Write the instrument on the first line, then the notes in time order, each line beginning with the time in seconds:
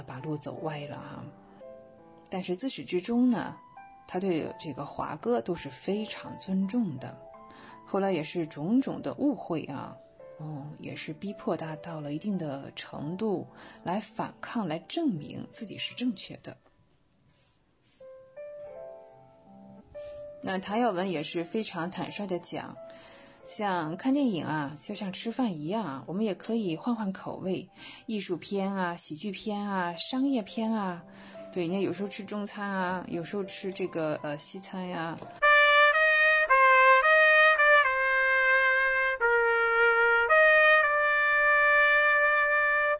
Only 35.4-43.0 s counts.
trumpet
35.42 D5
35.93 D#5
36.49 C5
37.02 D#5
37.57 D5
37.84 C5
39.20 A#4
40.28 D#5
40.82 D5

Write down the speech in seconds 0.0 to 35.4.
把路走歪了啊。但是自始至终呢，他对这个华哥都是非常尊重的。后来也是种种的误会啊，嗯，也是逼迫他到了一定的程度来反抗，来证明自己是正确的。那谭耀文也是非常坦率的讲，像看电影啊，就像吃饭一样，我们也可以换换口味，艺术片啊，喜剧片啊，商业片啊，对，你看有时候吃中餐啊，有时候吃这个呃西餐呀，